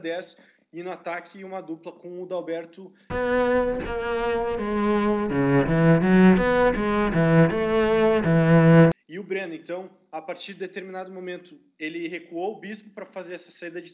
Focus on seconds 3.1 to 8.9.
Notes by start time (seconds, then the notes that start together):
3.10 B3
3.85 A#3
4.58 G#3
5.30 C#3
5.66 E3
6.01 F#3
6.37 B3
6.76 G#3
7.13 E3
7.50 A3
8.24 E3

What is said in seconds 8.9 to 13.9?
e o Breno. Então, a partir de determinado momento, ele recuou o Bispo para fazer essa saída de